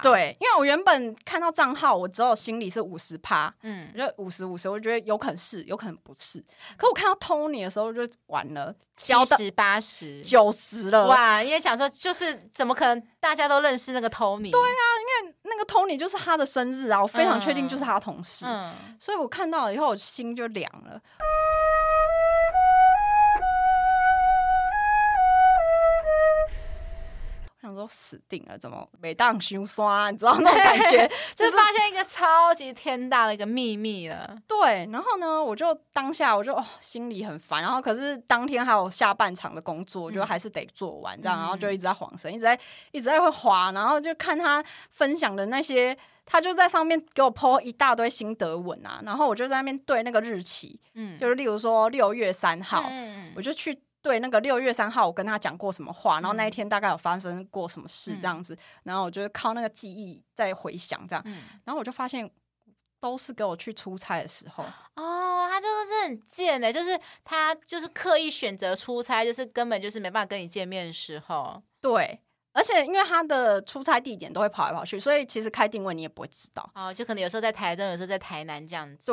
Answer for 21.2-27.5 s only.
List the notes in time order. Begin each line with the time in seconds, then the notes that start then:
21.20 D#5
22.06 E5
22.51 F#5
22.94 G#5
23.39 F#5
24.71 G#5
25.15 F#5
25.58 E5
26.03 D#5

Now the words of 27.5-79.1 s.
我想说死定了，怎么每当修刷？你知道那种感觉， 就发现一个超级天大的一个秘密了。对，然后呢，我就当下我就、哦、心里很烦，然后可是当天还有下半场的工作，就还是得做完这样，嗯、然后就一直在晃神，一直在 一直在会滑，然后就看他分享的那些，他就在上面给我 po 一大堆心得文啊，然后我就在那边对那个日期，嗯，就是例如说六月三号，嗯、我就去。对，那个六月三号，我跟他讲过什么话，然后那一天大概有发生过什么事这样子，嗯、然后我就靠那个记忆在回想这样，嗯、然后我就发现都是给我去出差的时候。哦，他这个是很贱的，就是他就是刻意选择出差，就是根本就是没办法跟你见面的时候，对。而且因为他的出差地点都会跑来跑去，所以其实开定位你也不会知道哦，就可能有时候在台中，有时候在台南这样子。